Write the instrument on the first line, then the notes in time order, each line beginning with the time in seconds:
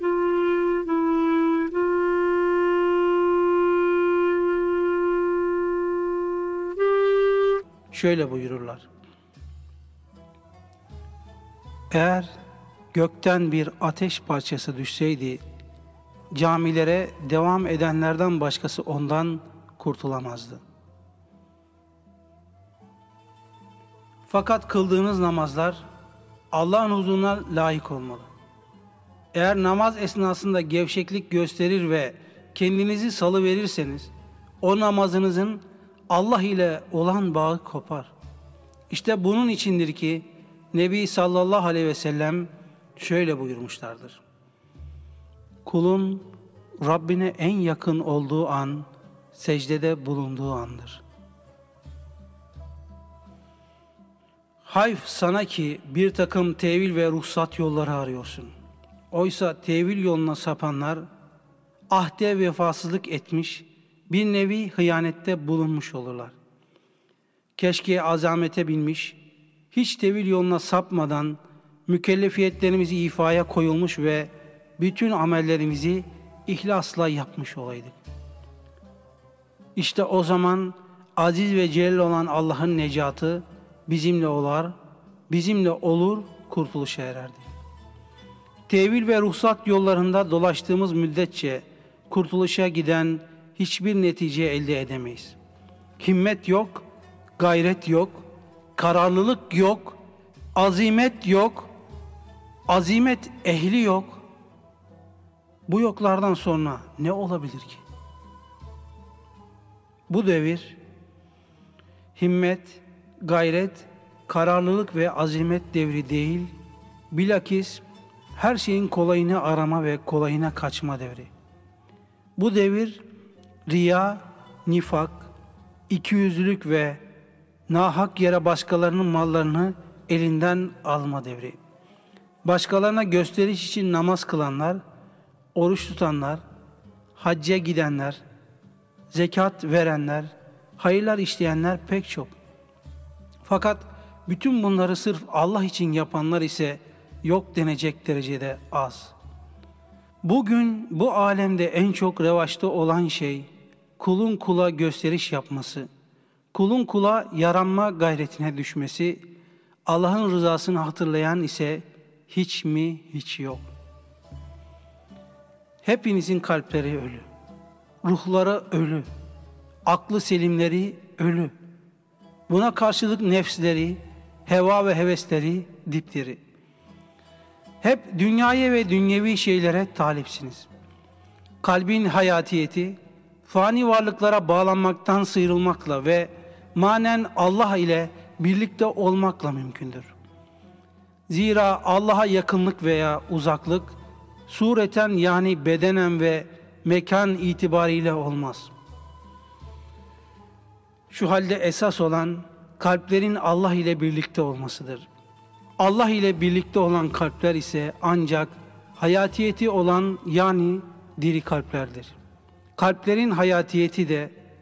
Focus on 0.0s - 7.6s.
clarinet
0.00 F4
0.85 E4
1.71 F4
6.76 G4